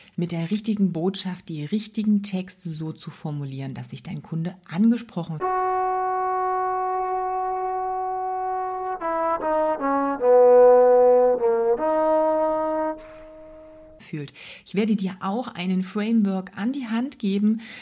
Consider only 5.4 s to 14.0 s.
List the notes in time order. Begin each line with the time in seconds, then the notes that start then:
5.40 F#4
9.00 E4
9.41 D#4
9.79 C#4
10.19 B3
11.38 A#3
11.77 D#4